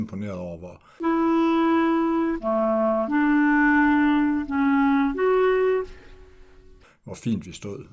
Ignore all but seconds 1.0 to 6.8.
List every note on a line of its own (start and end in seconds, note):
1.00 2.38 E4
2.39 3.08 A3
3.08 4.45 D4
4.45 5.14 C#4
5.14 5.83 F#4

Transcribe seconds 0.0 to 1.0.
imponeret over, hvor,